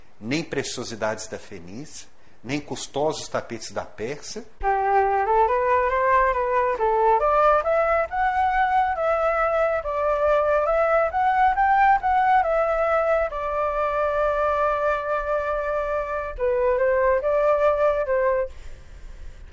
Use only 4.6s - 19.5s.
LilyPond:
\new Staff \with { instrumentName = "flute" } { \time 4/4 \tempo 4 = 138 g'4. a'8 b'4 c''4 | b'4 a'4 d''4 e''4 | fis''2 e''2 | d''2 e''4 fis''4 |
g''4 fis''4 e''2 | d''1~ | d''2. b'4 | c''4 d''2 c''4 | }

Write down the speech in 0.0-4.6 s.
nem preciosidades da Fenícia, nem custosos tapetes da Pérsia,